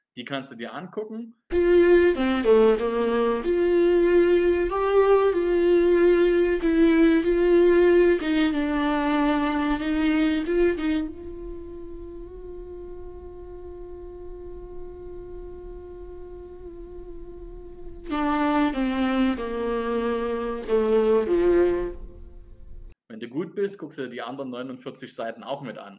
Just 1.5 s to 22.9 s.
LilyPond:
\new Staff \with { instrumentName = "viola" } { \time 4/4 \tempo 4 = 94 f'4 c'8 a8 ais4 f'4~ | f'4 g'4 f'2 | e'4 f'4. dis'8 d'4~ | d'4 dis'4 f'8 dis'8 f'4~ |
f'1~ | f'1~ | f'2 d'4 c'4 | ais2 a4 f4 | }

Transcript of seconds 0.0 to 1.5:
Die kannst du dir angucken.